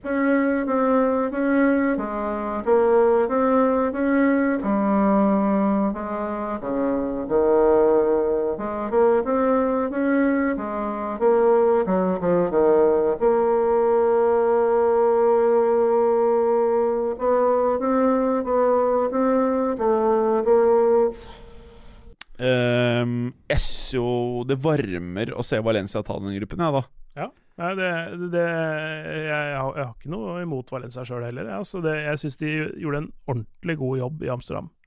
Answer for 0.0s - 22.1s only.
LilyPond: \new Staff \with { instrumentName = "bassoon" } { \time 4/4 \tempo 4 = 91 cis'4 c'4 cis'4 gis4 | ais4 c'4 cis'4 g4~ | g4 gis4 cis4 dis4~ | dis4 gis8 ais8 c'4 cis'4 |
gis4 ais4 fis8 f8 dis4 | ais1~ | ais2 b4 c'4 | b4 c'4 a4 ais4 | }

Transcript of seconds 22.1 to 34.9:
Um, Essio Det varmer å se Valencia ta den gruppen, jeg, da. Nei, det, det jeg, jeg, har, jeg har ikke noe imot Valencia sjøl heller. jeg. Altså det, jeg syns de gjorde en ordentlig god jobb i Amsterdam.